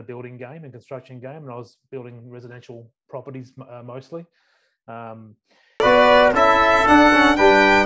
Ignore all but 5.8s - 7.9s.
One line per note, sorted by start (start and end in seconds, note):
5.80 6.33 B3
5.80 6.34 F#4
5.80 6.32 B4
5.80 6.31 D5
6.33 6.84 C#4
6.33 6.85 E4
6.33 7.36 A4
6.33 6.87 E5
6.85 7.11 D4
6.85 7.38 D4
6.85 7.36 F#5
7.13 7.37 C#4
7.36 7.86 G3
7.36 7.86 D4
7.36 7.86 B4
7.36 7.86 G5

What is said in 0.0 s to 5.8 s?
building game and construction game, and I was building residential properties uh, mostly. Um,